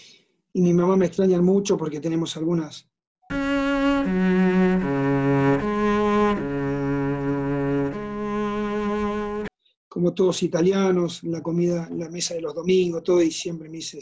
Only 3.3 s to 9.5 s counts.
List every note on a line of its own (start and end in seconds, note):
3.30 4.05 C#4
4.05 4.82 F#3
4.82 5.59 C#3
5.60 6.37 G#3
6.38 7.92 C#3
7.92 9.45 G#3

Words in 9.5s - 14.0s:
como todos italianos, la comida, la mesa de los domingos, todo, y siempre me dice,